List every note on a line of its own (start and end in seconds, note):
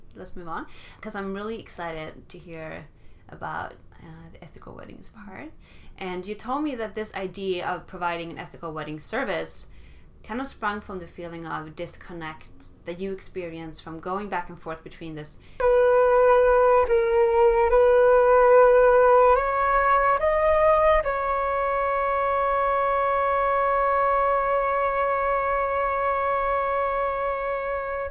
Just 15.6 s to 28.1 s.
15.60 16.85 B4
16.88 17.70 A#4
17.70 19.35 B4
19.35 20.19 C#5
20.19 21.02 D#5
21.04 28.11 C#5